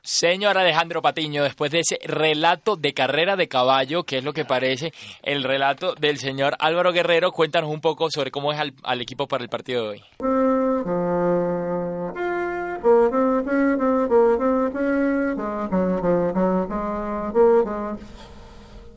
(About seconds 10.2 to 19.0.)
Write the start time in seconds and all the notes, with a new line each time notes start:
10.20 C4
10.84 F3
12.14 F4
12.82 A#3
13.10 C4
13.45 C#4
13.77 C4
14.08 A#3
14.38 C4
14.73 C#4
15.36 G#3
15.70 F#3
16.01 F3
16.33 F#3
16.69 G#3
17.33 A#3
17.64 G#3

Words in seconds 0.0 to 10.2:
Señor Alejandro Patiño, después de ese relato de carrera de caballo, que es lo que parece el relato del señor Álvaro Guerrero. Cuéntanos un poco sobre cómo es al, equipo para el partido de hoy.